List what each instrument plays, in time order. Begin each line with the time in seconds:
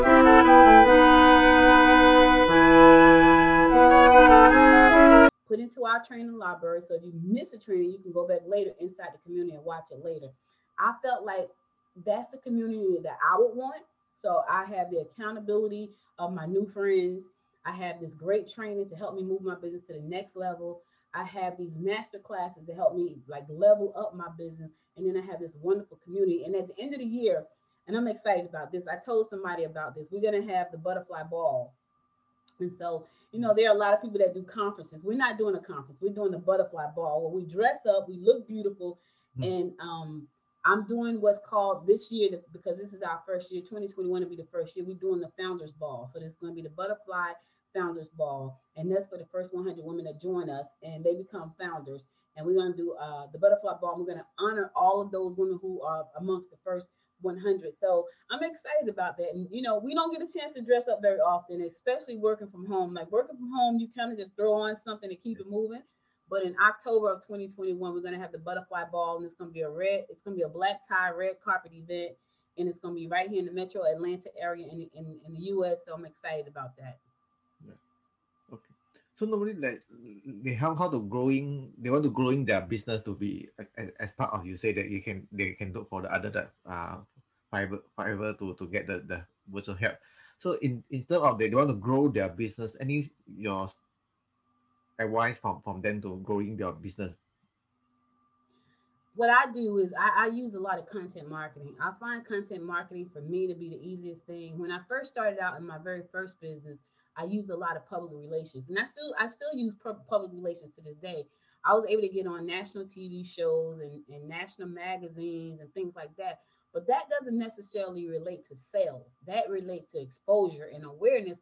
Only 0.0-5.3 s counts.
0.00 bassoon C4, clarinet E4, oboe G4, flute E5
0.23 oboe A4, flute F#5
0.42 bassoon B3, oboe B4, flute G5
0.64 bassoon A3
0.83 bassoon B3, clarinet D#4, flute F#5
2.47 bassoon E3, clarinet E4, flute G#5
3.68 bassoon B3, flute F#5
3.89 oboe C#5
4.10 clarinet D#4, oboe B4
4.29 oboe A4
4.49 bassoon C4, oboe G#4, flute G#5
4.69 flute F#5
4.88 bassoon C#4, clarinet E4, flute E5
5.10 oboe A#4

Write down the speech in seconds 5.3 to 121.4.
put into our training library. So if you miss a training, you can go back later inside the community and watch it later. I felt like that's the community that I would want. So I have the accountability of my new friends. I have this great training to help me move my business to the next level. I have these master classes to help me like level up my business. And then I have this wonderful community. And at the end of the year, and I'm excited about this. I told somebody about this. We're going to have the butterfly ball. And so, you know, there are a lot of people that do conferences. We're not doing a conference. We're doing the butterfly ball where we dress up, we look beautiful, mm-hmm. and um, I'm doing what's called this year because this is our first year. 2021 will be the first year. We're doing the Founders Ball. So this is going to be the Butterfly Founders Ball, and that's for the first 100 women that join us, and they become founders. And we're going to do uh, the Butterfly Ball. we're going to honor all of those women who are amongst the first 100. So I'm excited about that. And you know, we don't get a chance to dress up very often, especially working from home. Like working from home, you kind of just throw on something to keep it moving. But in October of 2021, we're going to have the butterfly ball, and it's going to be a red, it's going to be a black tie, red carpet event, and it's going to be right here in the metro Atlanta area in, in, in the US. So I'm excited about that. So normally, like they have how to growing, they want to growing their business to be as, as part of you say that you can they can look for the other that uh fiber fiber to to get the the virtual help. So in instead of they want to grow their business, any your advice from from them to growing their business? What I do is I, I use a lot of content marketing. I find content marketing for me to be the easiest thing. When I first started out in my very first business, I use a lot of public relations, and I still I still use public relations to this day. I was able to get on national TV shows and, and national magazines and things like that. But that doesn't necessarily relate to sales. That relates to exposure and awareness.